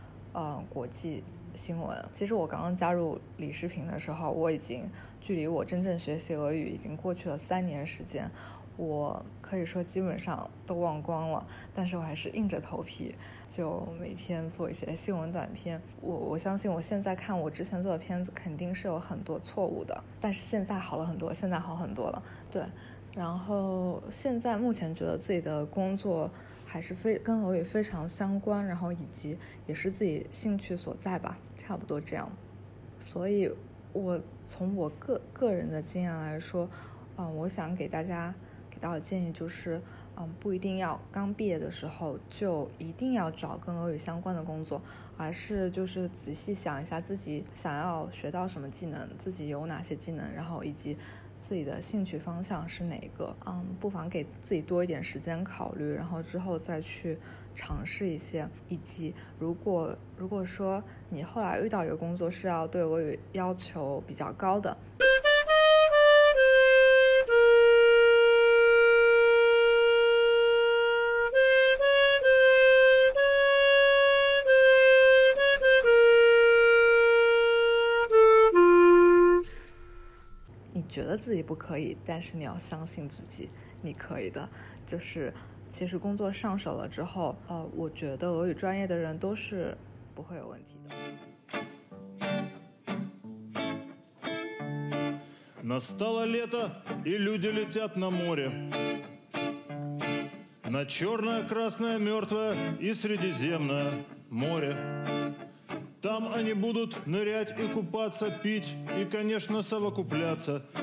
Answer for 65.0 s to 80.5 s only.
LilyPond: \new Staff \with { instrumentName = "clarinet" } { \time 4/4 \tempo 4 = 133 c''8 d''8 dis''4 d''4 c''4~ | c''4 ais'2.~ | ais'1~ | ais'2 c''4 cis''4 |
c''2 cis''2~ | cis''4 c''2 cis''8 c''8 | ais'1~ | ais'4 a'4 f'2 | }